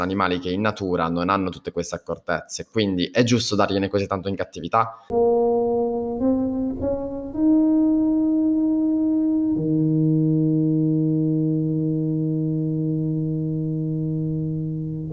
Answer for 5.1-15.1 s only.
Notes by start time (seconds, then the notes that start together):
5.10 A#3
6.20 C4
6.80 C#4
7.33 D#4
9.55 D#3